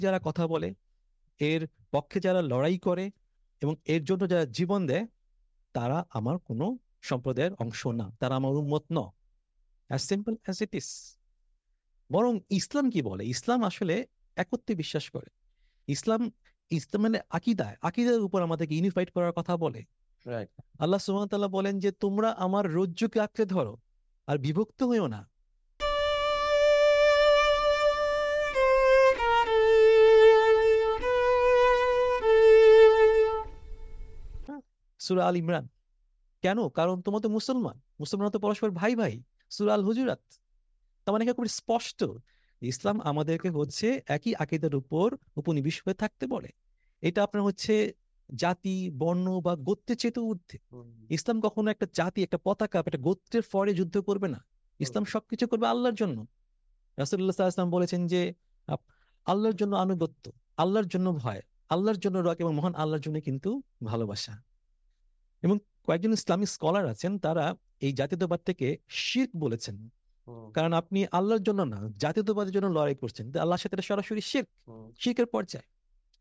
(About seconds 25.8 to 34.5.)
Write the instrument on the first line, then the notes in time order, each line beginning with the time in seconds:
violin
25.80 D5
28.54 C5
29.18 A#4
29.46 A4
31.01 B4
32.20 A4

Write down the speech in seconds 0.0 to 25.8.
যারা কথা বলে, এর পক্ষে যারা লড়াই করে এবং এর জন্য যারা জীবন দেয়, তারা আমার কোনো সম্প্রদায়ের অংশ না, তারা আমার উন্মত ন। অ্যাজ সিম্পল ইট ইস বরং ইসলাম কি বলে? ইসলাম আসলে একত্রে বিশ্বাস করে। ইসলাম ইসলাম মানে আকিদায়, আকিদার উপর আমাদেরকে ইউনিফাইড করার কথা বলে। আল্লাহ তাআলা বলেন যে তোমরা আমার রজ্জুকে আঁকড়ে ধরো আর বিভক্ত হইও না।